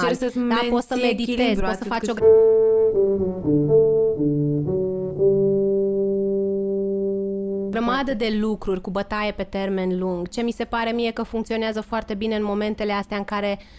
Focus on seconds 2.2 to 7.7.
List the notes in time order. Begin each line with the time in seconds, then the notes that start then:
2.20 A3
2.93 G3
3.18 F#3
3.43 D3
3.67 A3
4.16 D3
4.66 F#3
5.17 G3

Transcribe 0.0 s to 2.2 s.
încerci să-ți da, poți să menții meditezi, echilibru poți să atât faci cât o se